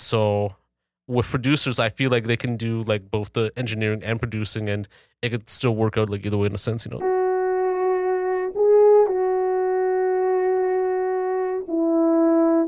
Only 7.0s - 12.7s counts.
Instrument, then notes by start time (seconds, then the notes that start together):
horn
7.00 F#4
8.55 G#4
9.06 F#4
11.68 E4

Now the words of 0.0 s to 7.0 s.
So with producers, I feel like they can do like both the engineering and producing, and it could still work out like either way in a sense, you know.